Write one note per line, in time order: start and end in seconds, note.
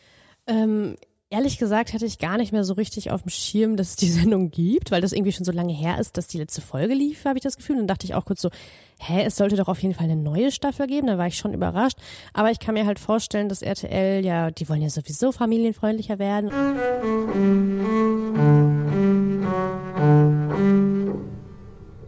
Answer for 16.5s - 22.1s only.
16.50 16.75 C#4
16.75 17.01 B3
17.01 17.28 A3
17.31 17.83 G3
17.83 18.36 A3
18.36 18.89 D3
18.90 19.44 G3
19.44 19.98 F#3
19.98 20.51 D3
20.54 21.08 G3